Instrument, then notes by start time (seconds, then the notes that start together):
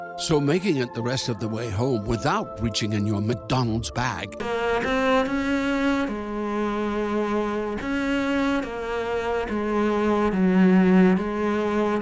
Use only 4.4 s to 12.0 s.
cello
4.40 A#3
4.84 C4
5.26 C#4
6.08 G#3
7.81 C#4
8.63 A#3
9.49 G#3
10.32 F#3
11.17 G#3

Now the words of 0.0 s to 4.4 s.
So making it the rest of the way home without reaching in your McDonald's bag